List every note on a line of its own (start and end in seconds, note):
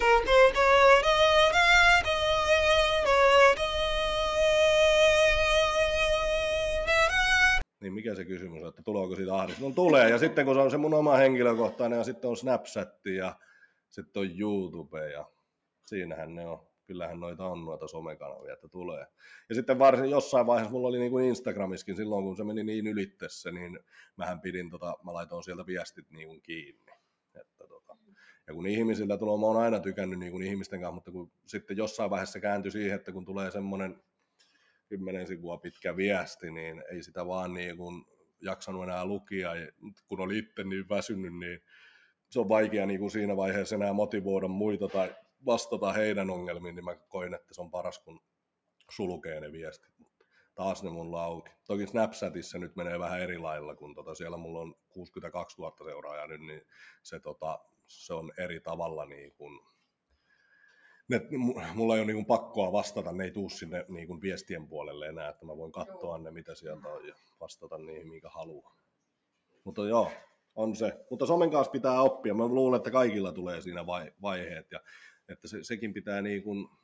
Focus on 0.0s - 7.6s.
0.00 0.23 A#4
0.26 0.52 C5
0.55 1.02 C#5
1.02 1.52 D#5
1.52 2.03 F5
2.04 3.05 D#5
3.05 3.56 C#5
3.56 6.86 D#5
6.86 7.09 E5
7.09 7.59 F#5